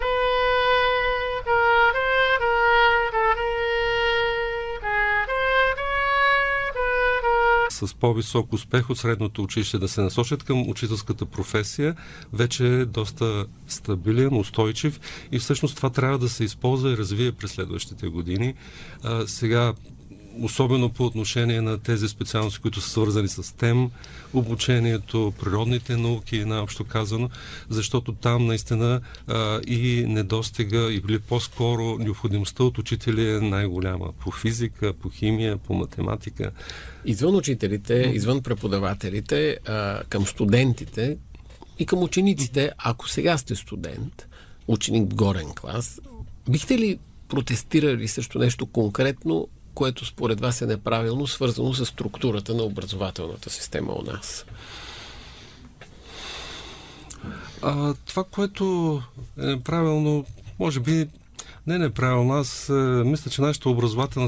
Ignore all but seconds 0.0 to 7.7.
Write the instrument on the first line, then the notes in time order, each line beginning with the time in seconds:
oboe
0.00 B4
1.46 A#4
1.93 C5
2.39 A#4
3.12 A4
3.35 A#4
4.82 G#4
5.27 C5
5.76 C#5
6.74 B4
7.22 A#4